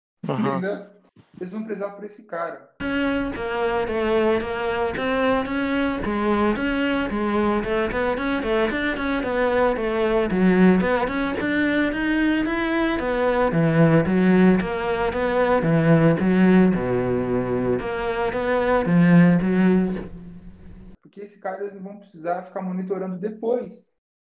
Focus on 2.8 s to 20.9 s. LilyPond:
\new Staff \with { instrumentName = "cello" } { \time 4/4 \tempo 4 = 112 cis'4 ais4 a4 ais4 | c'4 cis'4 gis4 cis'4 | gis4 a8 b8 cis'8 a8 d'8 cis'8 | b4 a4 fis4 b8 cis'8 |
d'4 dis'4 e'4 b4 | e4 fis4 ais4 b4 | e4 fis4 b,2 | ais4 b4 f4 fis4 | }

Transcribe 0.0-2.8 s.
Uhum. Entendeu? Eles vão precisar por esse cara.